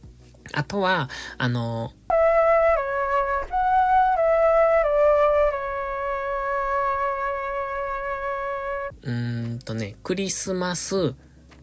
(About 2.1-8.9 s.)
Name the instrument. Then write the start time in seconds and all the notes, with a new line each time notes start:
flute
2.10 E5
2.76 C#5
3.50 F#5
4.16 E5
4.83 D5
5.51 C#5